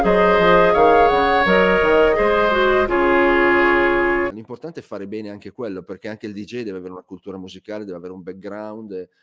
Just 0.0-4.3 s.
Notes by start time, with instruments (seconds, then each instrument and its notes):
0.00 bassoon F#3, clarinet G#4, oboe C5, flute D#5
0.38 bassoon F3
0.73 bassoon D#3, oboe C#5, flute F5
1.08 bassoon C#3, flute F#5
1.45 bassoon F#3, clarinet A#4, flute D#5
1.82 bassoon D#3
2.13 bassoon G#3, clarinet G#4, oboe C5
2.51 clarinet F#4
2.87 bassoon C#3, clarinet F4, oboe G#4, flute C#5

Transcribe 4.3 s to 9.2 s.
L'importante è fare bene anche quello, perché anche il DJ deve avere una cultura musicale, deve avere un background.